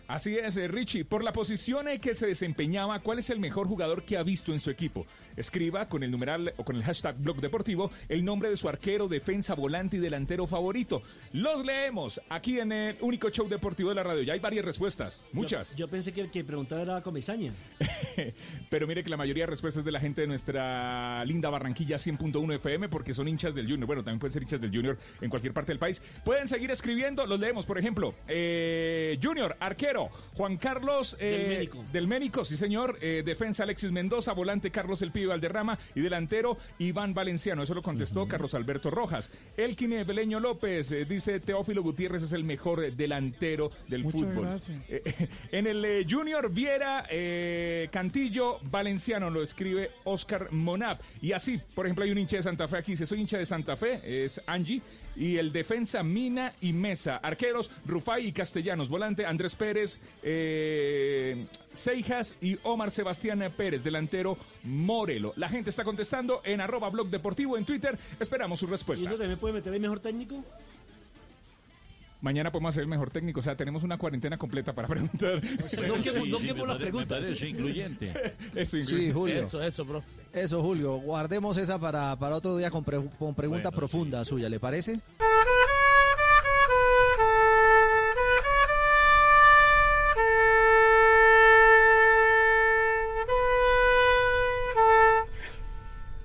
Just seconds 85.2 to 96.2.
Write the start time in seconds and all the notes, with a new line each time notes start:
85.20 A4
85.45 B4
85.66 C#5
86.17 D5
86.43 C#5
86.68 B4
87.17 A4
88.15 B4
88.43 C#5
88.67 D5
90.15 A4
93.27 B4
94.75 A4